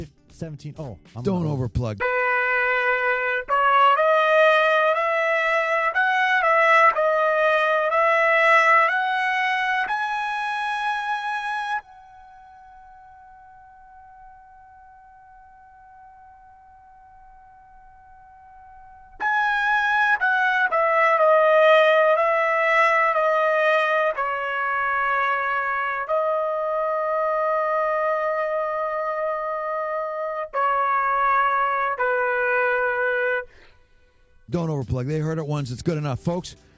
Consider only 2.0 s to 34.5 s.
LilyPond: \new Staff \with { instrumentName = "trumpet" } { \time 4/4 \tempo 4 = 61 b'4. cis''8 dis''4 e''4 | fis''8 e''8 dis''4 e''4 fis''4 | gis''2 fis''2~ | fis''1~ |
fis''4. gis''4 fis''8 e''8 dis''8~ | dis''8 e''4 dis''4 cis''4.~ | cis''8 dis''2.~ dis''8~ | dis''4 cis''4. b'4. | }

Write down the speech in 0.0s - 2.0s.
17. Oh, I'm Don't gonna- overplug.